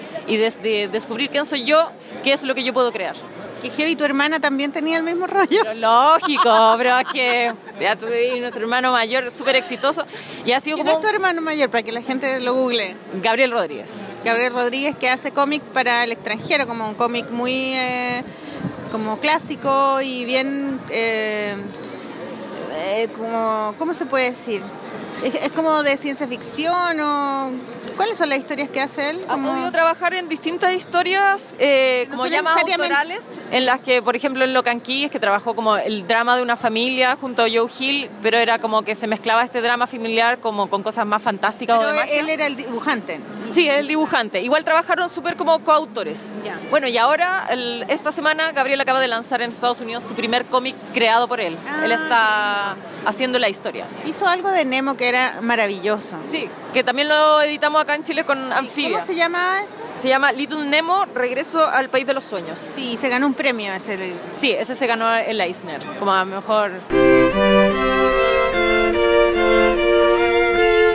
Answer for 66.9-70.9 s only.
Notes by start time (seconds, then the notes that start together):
66.90 C3 E4 G4 C5
67.30 G3 G4 B4 D5
67.69 C4 C5 E5
68.12 A#3
68.52 A3 F4 F5
68.91 A#3 A#4 D5
69.32 A3 C5 F5
69.73 A#3 A#4 D5
70.17 F5
70.56 F4 A4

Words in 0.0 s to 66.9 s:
y desde descubrir quién soy yo, qué es lo que yo puedo crear. Que Heavy, tu hermana también tenía el mismo rollo. Pero lógico, pero es que ya tuve nuestro hermano mayor súper exitoso y ha sido ¿Quién como es tu hermano mayor? Para que la gente lo google. Gabriel Rodríguez. Gabriel Rodríguez, que hace cómic para el extranjero, como un cómic muy eh, como clásico y bien... eh, eh, como, ¿Cómo se puede decir? Es, es como de ciencia ficción o... ¿Cuáles son las historias que hace él? Ha podido trabajar en distintas historias, eh, No como llamas autorales, en las que, por ejemplo, en Locanquí, es que trabajó como el drama de una familia junto a Joe Hill, pero era como que se mezclaba este drama familiar como con cosas más fantásticas o Pero de magia. él era el dibujante. Sí, el dibujante. Igual trabajaron súper como coautores. Ya. Bueno, y ahora, el- esta semana, Gabriel acaba de lanzar en Estados Unidos su primer cómic creado por él. Ah. Él está haciendo la historia. Hizo algo de Nemo que era maravilloso. Sí, que también lo editamos acá en Chile con Amphibia. ¿Cómo se llama eso? Se llama Little Nemo, Regreso al País de los Sueños. Sí, se ganó un premio ese. Sí, ese se ganó el Eisner. Como a lo mejor,